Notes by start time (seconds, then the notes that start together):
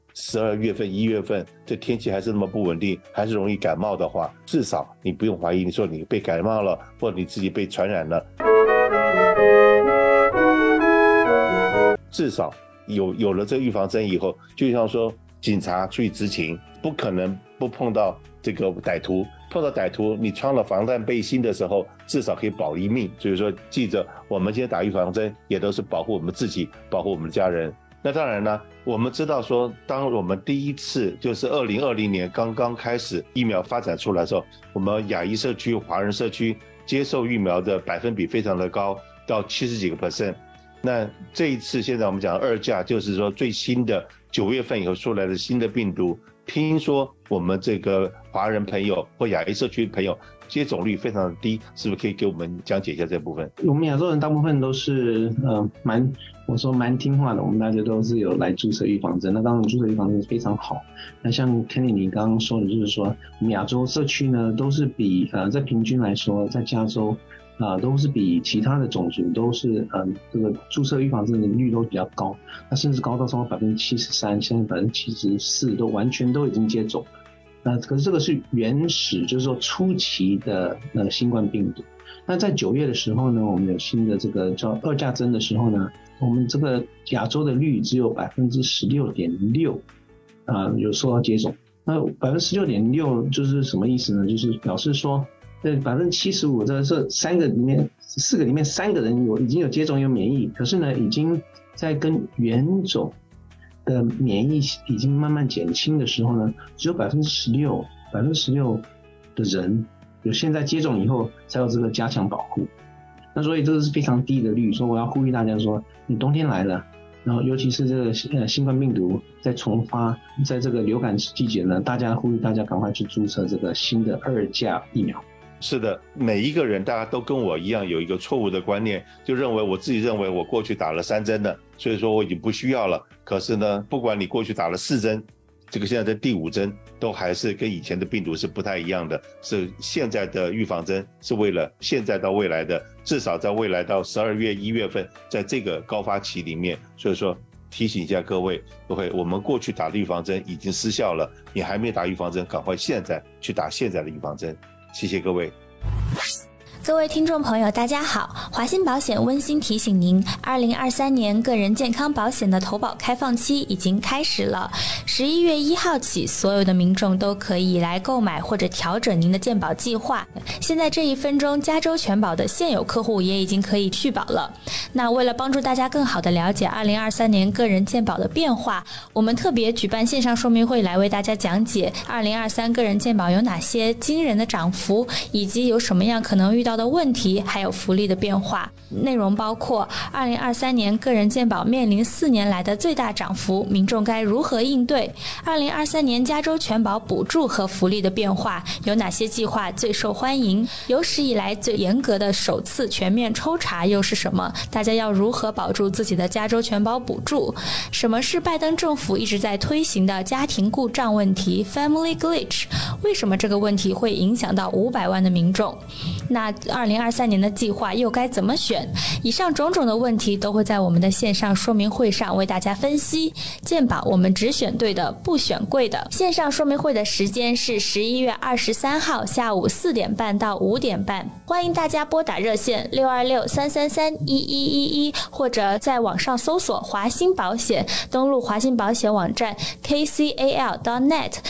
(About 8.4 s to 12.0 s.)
8.40 A3 E4 A4 C#5
8.66 F#4 B4 D#5
8.89 G#3 G#4 C#5 E5
9.10 F#3 A4 D#5
9.34 G#3 G#4 C5 D#5
9.83 C#4 C#5 E5
10.32 D#4 F#4 B4 F#5
10.57 A4
10.78 E4 G#4 G#5
11.25 A#3 C#5 F#5
11.48 F#3 A#4
11.70 G#3 D#4 B4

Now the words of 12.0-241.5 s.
至少有有了这预防针以后，就像说警察出去执勤，不可能不碰到这个歹徒，碰到歹徒，你穿了防弹背心的时候，至少可以保一命。所以说，记着，我们今天打预防针，也都是保护我们自己，保护我们的家人。那当然呢，我们知道说，当我们第一次就是二零二零年刚刚开始疫苗发展出来的时候，我们亚裔社区、华人社区接受疫苗的百分比非常的高，到七十几个 percent。那这一次现在我们讲二价，就是说最新的九月份以后出来的新的病毒，听说我们这个华人朋友或亚裔社区朋友接种率非常的低，是不是可以给我们讲解一下这部分？我们亚洲人大部分都是呃蛮。我说蛮听话的，我们大家都是有来注册预防针。那当然注册预防针非常好。那像 Kenny 你刚刚说的，就是说 我们亚洲社区呢，都是比呃在平均来说，在加州啊都是比其他的种族都是嗯这个注射预防针的率都比较高。那甚至高到超过百分之七十三，现在百分之七十四都完全都已经接种了。那可是这个是原始，就是说初期的呃新冠病毒。那在九月的时候呢，我们有新的这个叫二价针的时候呢。我们这个亚洲的率只有百分之十六点六，啊，有受到接种。那百分之十六点六就是什么意思呢？就是表示说，这百分之七十五这这三个里面，四个里面三个人有已经有接种有免疫，可是呢，已经在跟原种的免疫已经慢慢减轻的时候呢，只有百分之十六，百分之十六的人有现在接种以后才有这个加强保护。那所以这个是非常低的率，所以我要呼吁大家说，你冬天来了，然后尤其是这个呃新冠病毒在重发，在这个流感季节呢，大家呼吁大家赶快去注册这个新的二价疫苗。是的，每一个人大家都跟我一样有一个错误的观念，就认为我自己认为我过去打了三针的，所以说我已经不需要了。可是呢，不管你过去打了四针。这个现在的第五针都还是跟以前的病毒是不太一样的，是现在的预防针是为了现在到未来的，至少在未来到十二月一月份，在这个高发期里面，所以说提醒一下各位，各位，我们过去打的预防针已经失效了，你还没打预防针，赶快现在去打现在的预防针，谢谢各位。各位听众朋友，大家好！华鑫保险温馨提醒您，二零二三年个人健康保险的投保开放期已经开始了。十一月一号起，所有的民众都可以来购买或者调整您的健保计划。现在这一分钟，加州全保的现有客户也已经可以续保了。那为了帮助大家更好的了解二零二三年个人健保的变化，我们特别举办线上说明会来为大家讲解二零二三个人健保有哪些惊人的涨幅，以及有什么样可能遇到。的问题还有福利的变化，内容包括二零二三年个人健保面临四年来的最大涨幅，民众该如何应对？二零二三年加州全保补助和福利的变化，有哪些计划最受欢迎？有史以来最严格的首次全面抽查又是什么？大家要如何保住自己的加州全保补助？什么是拜登政府一直在推行的家庭故障问题 （Family Glitch）？为什么这个问题会影响到五百万的民众？那？二零二三年的计划又该怎么选？以上种种的问题都会在我们的线上说明会上为大家分析。鉴保我们只选对的，不选贵的。线上说明会的时间是十一月二十三号下午四点半到五点半，欢迎大家拨打热线六二六三三三一一一一，或者在网上搜索华鑫保险，登录华鑫保险网站 kcal.net，